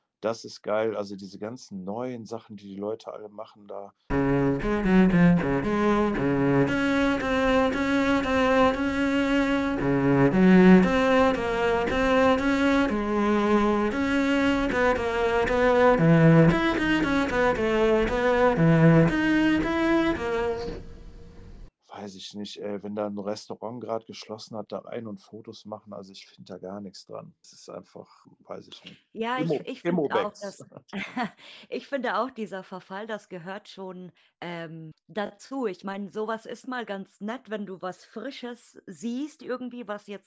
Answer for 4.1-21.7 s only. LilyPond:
\new Staff \with { instrumentName = "cello" } { \time 4/4 \tempo 4 = 116 cis4 gis8 fis8 f8 cis8 gis4 | cis4 cis'4 c'4 cis'4 | c'4 cis'2 cis4 | fis4 c'4 ais4 c'4 |
cis'4 gis2 cis'4~ | cis'8 b8 ais4 b4 e4 | e'8 dis'8 cis'8 b8 a4 b4 | e4 dis'4 e'4 ais4 | }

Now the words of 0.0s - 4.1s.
Das ist geil. Also diese ganzen neuen Sachen, die die Leute alle machen, da